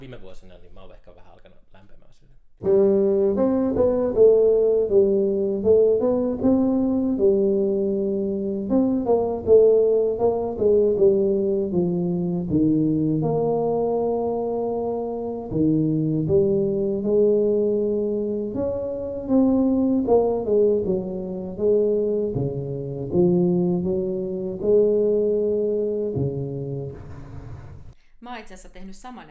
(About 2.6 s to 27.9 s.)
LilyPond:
\new Staff \with { instrumentName = "tuba" } { \time 4/4 \tempo 4 = 79 g4 c'8 b8 a4 g4 | a8 b8 c'4 g2 | c'8 ais8 a4 ais8 gis8 g4 | f4 dis4 ais2~ |
ais4 dis4 g4 gis4~ | gis4 cis'4 c'4 ais8 gis8 | fis4 gis4 cis4 f4 | fis4 gis2 cis4 | }